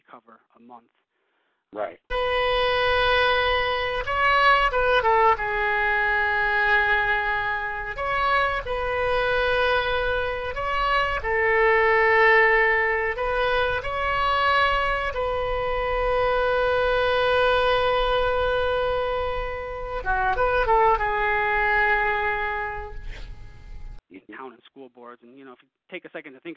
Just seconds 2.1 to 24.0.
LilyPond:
\new Staff \with { instrumentName = "oboe" } { \time 4/4 \tempo 4 = 92 b'2. cis''4 | b'8 a'8 gis'2.~ | gis'4 cis''4 b'2~ | b'4 cis''4 a'2~ |
a'4 b'4 cis''2 | b'1~ | b'2.~ b'8 fis'8 | b'8 a'8 gis'2. | }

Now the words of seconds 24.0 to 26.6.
in Mhm. town and school boards. And you know if you take a second to think